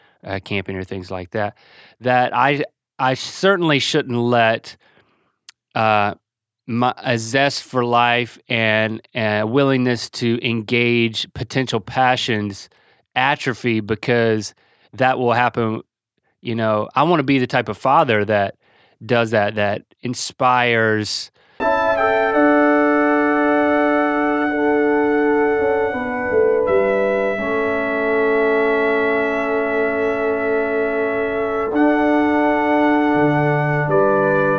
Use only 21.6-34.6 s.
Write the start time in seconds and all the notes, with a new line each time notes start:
21.60 C#4 E4 E5 A5
21.96 A4 G5
22.33 D4 D5 F#5
24.48 D4 A4
25.58 C#4
25.92 B3 B4
26.30 A3
26.66 G3 E5
27.37 A3 C#4 A4
31.71 D4 F#5
33.15 D3
33.88 G3 B4 D5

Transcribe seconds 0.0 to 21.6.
uh, camping or things like that that i i certainly shouldn't let uh, my, a zest for life and a willingness to engage potential passions atrophy because that will happen. You know, I want to be the type of father that does that, that inspires